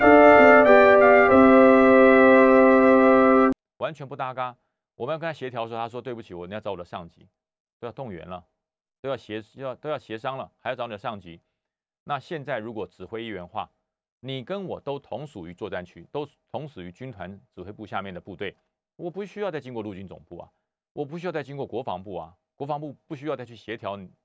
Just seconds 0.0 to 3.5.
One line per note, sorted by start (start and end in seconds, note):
0.00 0.35 D4
0.00 0.65 A4
0.00 1.27 D5
0.00 0.64 F5
0.37 0.64 C4
0.64 1.28 B3
0.64 3.53 G4
0.64 0.96 G5
1.00 1.30 F5
1.27 3.53 C4
1.27 3.51 C5
1.27 3.53 E5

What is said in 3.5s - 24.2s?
完全不搭嘎。我们要跟他协调的时候，他说对不起，我你要找我的上级，都要动员了，都要协要都要协商了，还要找你的上级。那现在如果指挥一元化，你跟我都同属于作战区，都同属于军团指挥部下面的部队，我不需要再经过陆军总部啊，我不需要再经过国防部啊，国防部不需要再去协调